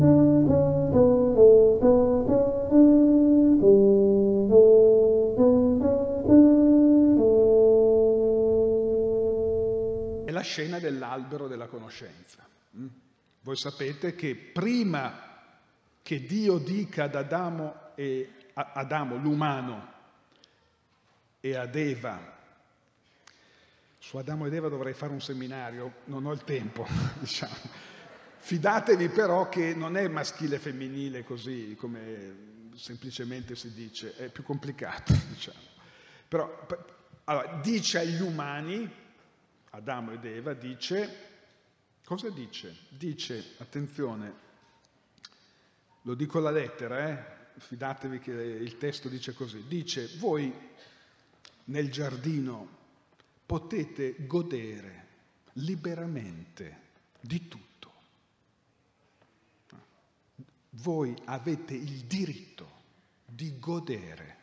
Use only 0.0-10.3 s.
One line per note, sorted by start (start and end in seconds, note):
0.00 0.45 D4
0.47 0.92 C#4
0.92 1.35 B3
1.35 1.80 A3
1.81 2.26 B3
2.27 2.69 C#4
2.69 3.59 D4
3.61 4.49 G3
4.49 5.37 A3
5.37 5.80 B3
5.80 6.25 C#4
6.27 7.16 D4
7.16 10.28 A3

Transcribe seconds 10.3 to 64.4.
la scena dell'albero della conoscenza. Voi sapete che prima che Dio dica ad Adamo, e, Adamo l'umano e ad Eva su Adamo ed Eva dovrei fare un seminario, non ho il tempo, diciamo. Fidatevi però che non è maschile e femminile così come semplicemente si dice, è più complicato, diciamo. Però allora, dice agli umani, Adamo ed Eva, dice, cosa dice? Dice, attenzione, lo dico la lettera, eh? fidatevi che il testo dice così, dice, voi nel giardino potete godere liberamente di tutto. Voi avete il diritto di godere